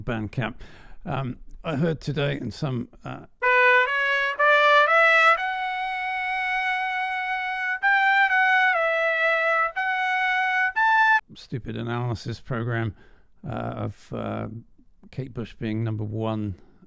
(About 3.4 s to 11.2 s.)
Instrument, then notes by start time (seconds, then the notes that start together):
trumpet
3.42 B4
3.86 C#5
4.38 D5
4.87 E5
5.37 F#5
7.81 G5
8.29 F#5
8.73 E5
9.75 F#5
10.75 A5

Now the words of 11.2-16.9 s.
stupid analysis program uh, of uh, Kate Bush being number one